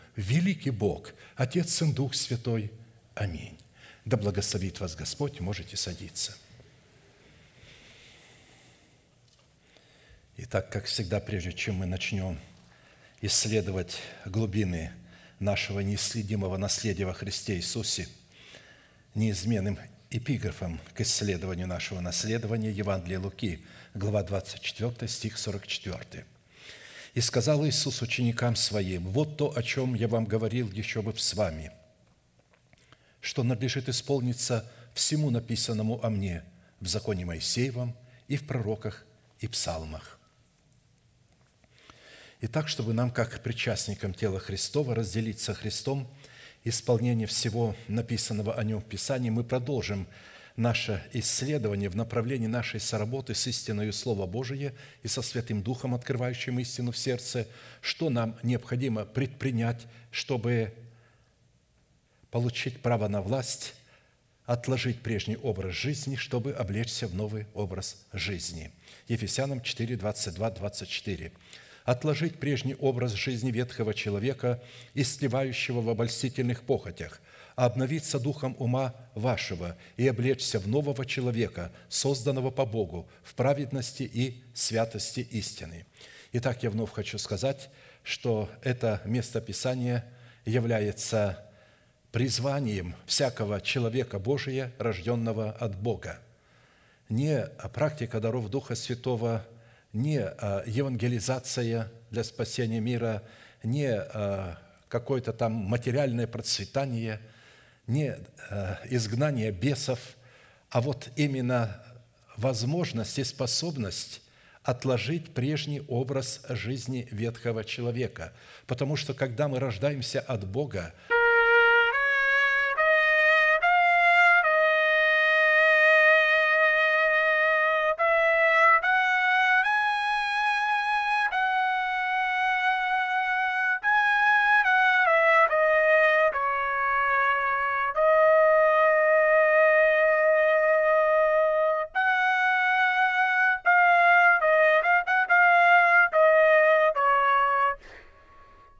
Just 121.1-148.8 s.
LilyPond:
\new Staff \with { instrumentName = "trumpet" } { \time 4/4 \tempo 4 = 72 ais'4 cis''4 dis''4 f''4 | dis''1~ | dis''16 e''4 fis''4 gis''4.~ gis''16~ | gis''16 fis''2. gis''8.~ |
gis''16 fis''8 e''8 dis''4 cis''4.~ cis''16~ | cis''16 dis''2.~ dis''8.~ | dis''4 fis''2 f''4 | dis''8 f''16 fis''16 f''4 dis''4 cis''4 | }